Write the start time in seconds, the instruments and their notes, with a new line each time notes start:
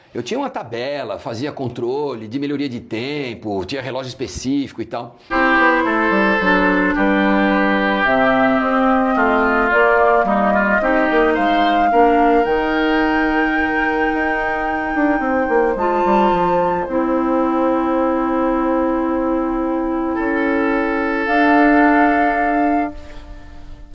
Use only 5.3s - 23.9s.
5.30 bassoon C4, clarinet E4, oboe G4, flute C5
5.57 bassoon B3
5.84 bassoon A3, oboe A4
6.09 bassoon G3
6.40 bassoon F#3, clarinet D4
6.94 bassoon G3, oboe G4, flute B4
8.04 bassoon C3, clarinet C4, flute E5
8.59 bassoon C4, flute D#5
9.15 bassoon A3, oboe F4
9.70 clarinet A#3, bassoon A#3, flute D5
10.24 bassoon G3, oboe D#4, flute D#5
10.53 oboe F4
10.80 bassoon C4, clarinet D#4, oboe G4
11.10 bassoon A#3
11.34 bassoon G#3, oboe C5, flute F5
11.90 bassoon A#3, clarinet D4, oboe A#4
12.44 bassoon D#3, clarinet D#4, flute G5
14.13 bassoon D#4
14.94 bassoon D4
15.19 bassoon C4, oboe C5
15.48 bassoon A#3
15.75 bassoon G#3, clarinet F4, flute A5
16.05 bassoon G3
16.31 bassoon F3
16.86 bassoon C4, clarinet E4, flute G5
20.14 bassoon C#4, oboe A4
21.26 bassoon D4, clarinet D4, flute F5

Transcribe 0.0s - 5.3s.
Eu tinha uma tabela, fazia controle de melhoria de tempo, tinha relógio específico e tal.